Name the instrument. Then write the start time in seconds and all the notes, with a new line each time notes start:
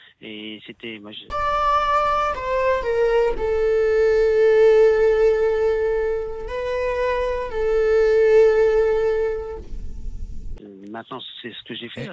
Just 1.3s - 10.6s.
viola
1.30 D5
2.34 C5
2.82 A#4
3.37 A4
6.48 B4
7.50 A4